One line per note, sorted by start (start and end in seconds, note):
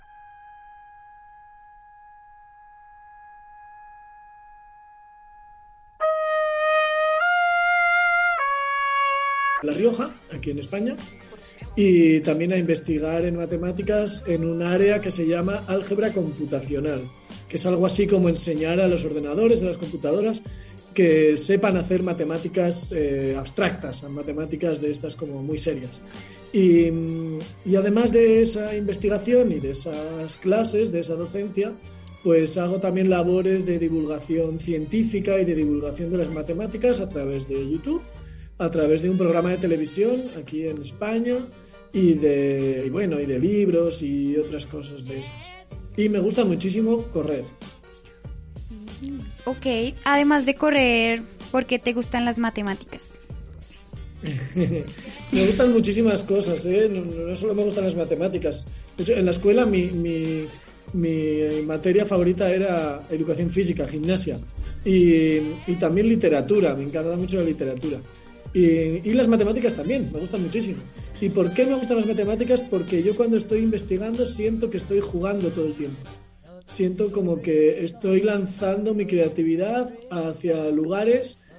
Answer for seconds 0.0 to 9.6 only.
0.00 6.00 G#5
6.00 7.20 D#5
7.20 8.38 F5
8.38 9.58 C#5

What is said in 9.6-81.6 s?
La Rioja, aquí en España, y también a investigar en matemáticas en un área que se llama álgebra computacional. que es algo así como enseñar a los ordenadores, a las computadoras, que sepan hacer matemáticas eh, abstractas, matemáticas de estas como muy serias. Y, y, además de esa investigación y de esas clases, de esa docencia, pues hago también labores de divulgación científica y de divulgación de las matemáticas a través de YouTube, a través de un programa de televisión aquí en España y de, y bueno, y de libros y otras cosas de esas. Y me gusta muchísimo correr. Ok, además de correr, ¿por qué te gustan las matemáticas? me gustan muchísimas cosas, ¿eh? no, solo me gustan las matemáticas. De hecho, en la escuela mi, mi, mi materia favorita era educación física, gimnasia y, y, también literatura, me encanta mucho la literatura. Y, y, las matemáticas también, me gustan muchísimo. ¿Y por qué me gustan las matemáticas? Porque yo cuando estoy investigando siento que estoy jugando todo el tiempo siento como que estoy lanzando mi creatividad hacia lugares